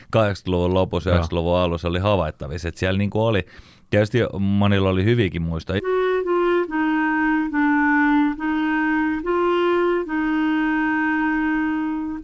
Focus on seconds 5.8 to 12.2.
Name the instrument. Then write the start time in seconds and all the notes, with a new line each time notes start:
clarinet
5.80 F#4
6.23 F4
6.67 D#4
7.49 D4
8.36 D#4
9.22 F4
10.05 D#4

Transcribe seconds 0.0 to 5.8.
80-luvun lopussa, Joo. 90-luvun alussa oli havaittavissa, että siellä niin kuin oli, tietysti monilla oli hyviäkin muistoja,